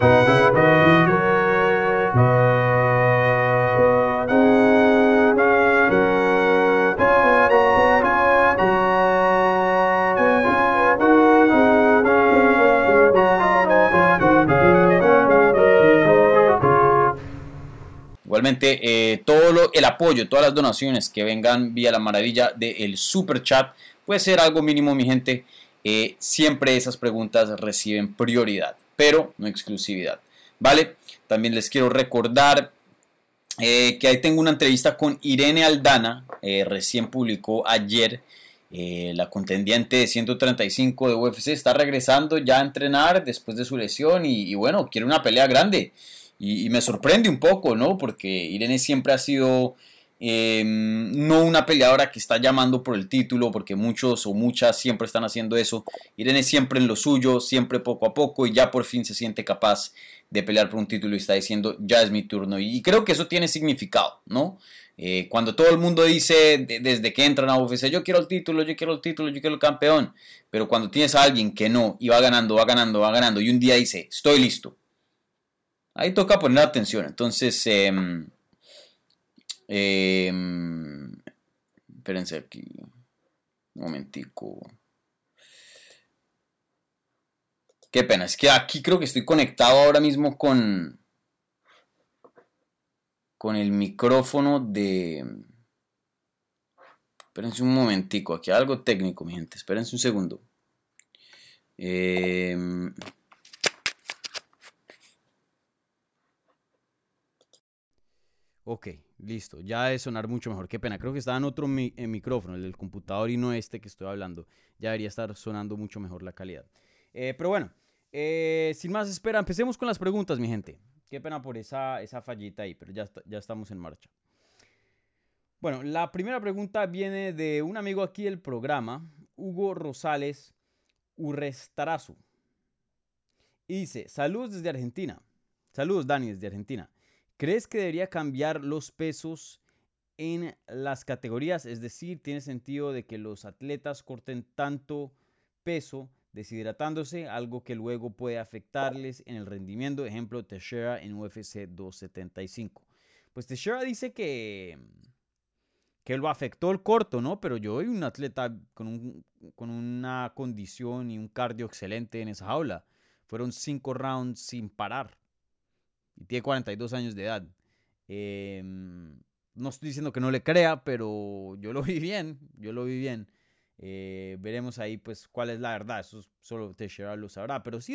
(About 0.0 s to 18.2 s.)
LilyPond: <<
  \new Staff \with { instrumentName = "trumpet" } { \time 4/4 \tempo 4 = 112 fis''4 dis''4 cis''2 | dis''1 | fis''2 f''4 fis''4~ | fis''4 gis''4 ais''4 gis''4 |
ais''2. gis''4~ | gis''8 fis''2 f''4.~ | f''8 ais''4 gis''4 fis''8 f''8 fis''16 dis''16 | fis''8 f''8 dis''2 cis''4 | }
  \new Staff \with { instrumentName = "horn" } { \time 4/4 b'2 ais'2 | b'1 | gis'2. ais'4~ | ais'4 cis''2.~ |
cis''1 | b'8 ais'4 gis'2 cis''8~ | cis''4 dis''16 cis''16 c''8 cis''8 c''8 cis''4~ | cis''2 c''4 gis'4 | }
  \new Staff \with { instrumentName = "trombone" } { \time 4/4 dis'8 e'8 fis'2.~ | fis'1 | dis'2 cis'2~ | cis'4 f'4 fis'4 f'4 |
fis'2.~ fis'8 f'8~ | f'8 fis'4 dis'4 cis'4.~ | cis'8 fis'8 f'8 dis'8 f'8 fis'8 gis'4 | cis'4 ais'4 dis'8 gis'16 fis'16 f'4 | }
  \new Staff \with { instrumentName = "tuba" } { \time 4/4 b,8 cis8 dis8 e8 fis2 | b,2. b4 | c'2 cis'4 fis4~ | fis4 cis'8 b8 ais8 b8 cis'4 |
fis2. b8 cis'8~ | cis'8 dis'4 c'4 cis'8 c'8 ais8 | gis8 fis4. f8 dis8 cis16 f8. | ais8 gis8 fis8 dis8 gis4 cis4 | }
>>